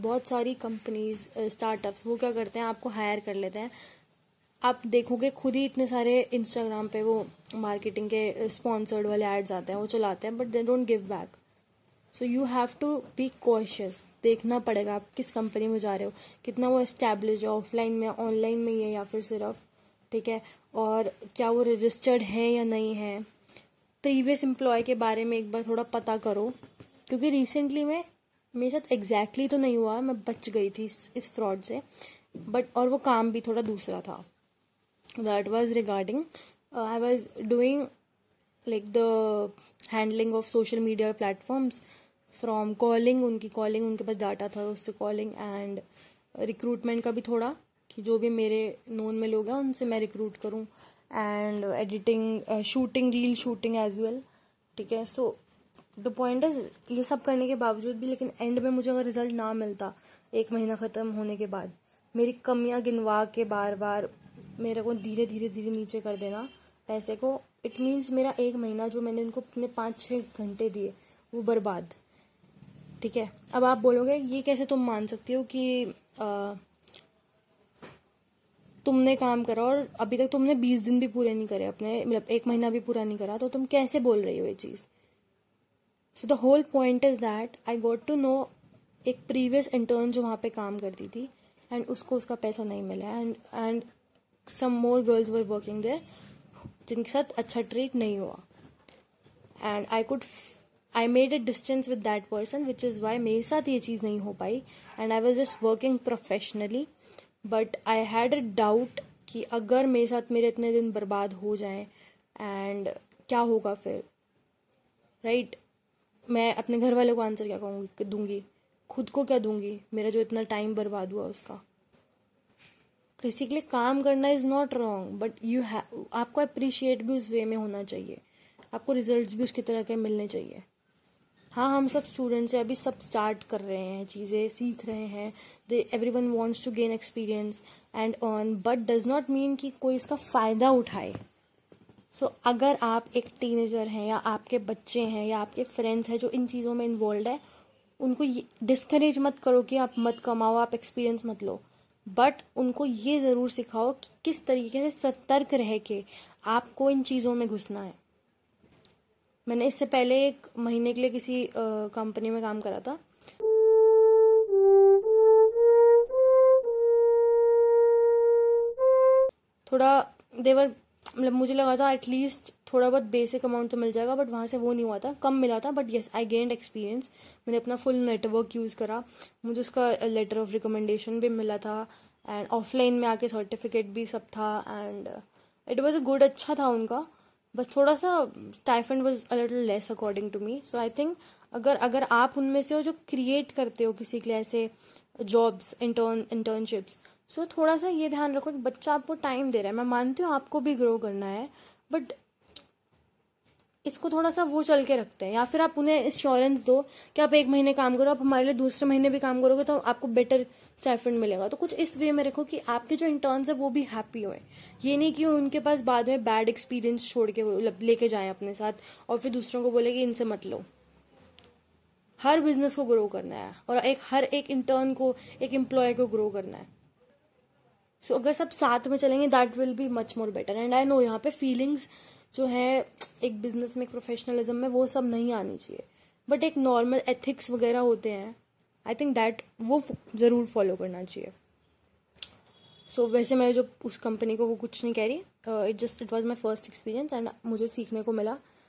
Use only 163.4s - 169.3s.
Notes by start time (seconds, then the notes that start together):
163.40 A4
164.47 G4
165.02 A4
165.51 A#4
166.09 C5
166.63 A#4
168.77 C5